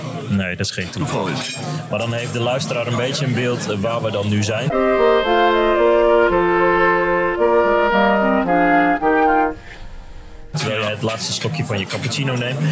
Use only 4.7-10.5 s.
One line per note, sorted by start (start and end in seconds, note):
4.70 4.97 C4
4.70 5.24 G4
4.70 6.05 C5
4.70 5.24 D#5
4.97 5.22 A#3
5.22 5.75 A3
5.22 7.90 F4
5.22 5.51 F5
5.52 5.75 D#5
5.75 6.29 A#3
5.75 6.29 D5
6.07 6.30 A#4
6.29 7.36 F3
6.29 7.38 A4
6.29 7.36 C5
7.36 7.64 A#3
7.36 8.46 A#4
7.36 7.90 D5
7.64 7.91 G#3
7.90 8.43 G3
7.90 8.17 A#3
7.90 8.44 D#5
8.21 8.47 C4
8.43 8.97 F3
8.43 8.99 D4
8.43 8.99 G#4
8.43 8.99 F5
8.99 9.54 D#3
8.99 9.52 D#4
8.99 9.25 G4
8.99 9.53 G5
9.25 9.52 F4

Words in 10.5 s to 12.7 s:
Terwijl jij het laatste stokje van je cappuccino neemt.